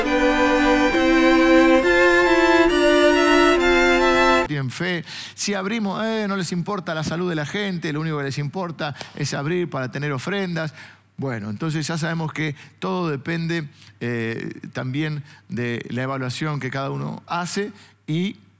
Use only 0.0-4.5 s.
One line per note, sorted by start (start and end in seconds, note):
0.00 0.88 B3
0.00 0.91 D4
0.00 0.91 B4
0.00 1.82 G5
0.91 1.82 C4
0.91 1.80 E4
0.91 2.67 C5
1.81 4.46 F4
1.81 2.25 F4
1.81 2.69 A5
2.25 2.69 E4
2.69 3.56 D4
2.69 3.13 D5
2.69 3.57 A#5
3.15 3.59 E5
3.56 4.44 C4
3.56 4.00 F5
3.56 4.46 A5
4.00 4.44 E5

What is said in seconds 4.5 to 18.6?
tiene fe, si abrimos, eh, no les importa la salud de la gente, lo único que les importa es abrir para tener ofrendas. Bueno, entonces ya sabemos que todo depende eh, también de la evaluación que cada uno hace y